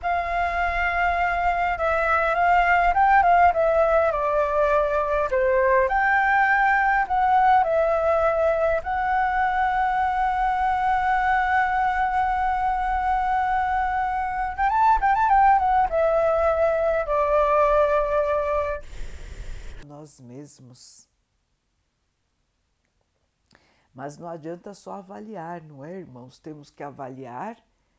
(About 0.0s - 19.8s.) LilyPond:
\new Staff \with { instrumentName = "flute" } { \time 4/4 \tempo 4 = 102 f''2. e''4 | f''4 g''8 f''8 e''4 d''4~ | d''4 c''4 g''2 | fis''4 e''2 fis''4~ |
fis''1~ | fis''1~ | fis''8. g''16 a''8 g''16 a''16 g''8 fis''8 e''4~ | e''4 d''2. | }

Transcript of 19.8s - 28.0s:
nós mesmos. Mas não adianta só avaliar, não é, irmãos? Temos que avaliar